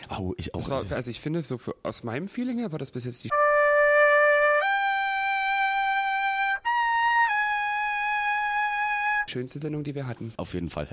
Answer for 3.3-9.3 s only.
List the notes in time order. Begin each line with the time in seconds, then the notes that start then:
3.30 D5
4.60 G5
6.64 A#5
7.28 G#5